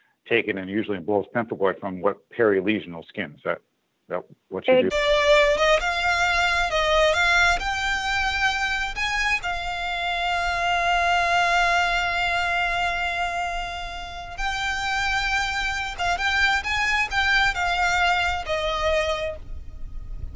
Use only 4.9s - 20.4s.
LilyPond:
\new Staff \with { instrumentName = "violin" } { \time 4/4 \tempo 4 = 133 d''4. dis''8 f''2 | dis''4 f''4 g''2~ | g''4 gis''4 f''2~ | f''1~ |
f''1~ | f''4 g''2.~ | g''8 f''8 g''4 gis''4 g''4 | f''2 dis''2 | }